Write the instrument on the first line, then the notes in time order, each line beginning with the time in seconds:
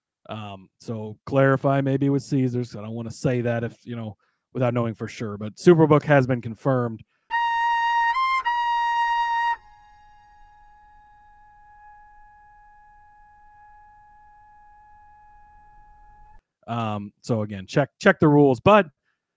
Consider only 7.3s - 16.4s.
trumpet
7.30 A#5
8.13 C6
8.44 A#5
9.56 G#5